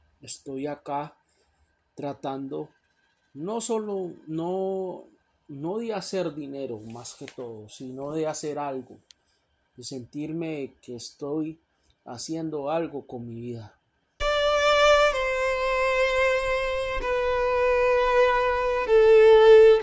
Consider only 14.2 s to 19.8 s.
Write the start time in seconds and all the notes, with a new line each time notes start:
14.20 D5
15.12 C5
17.01 B4
18.86 A4